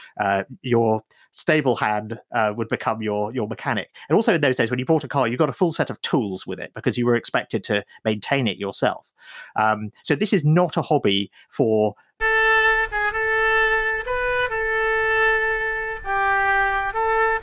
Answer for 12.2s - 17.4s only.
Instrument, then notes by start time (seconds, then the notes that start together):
oboe
12.20 A4
12.91 G#4
13.12 A4
14.05 B4
14.49 A4
16.04 G4
16.93 A4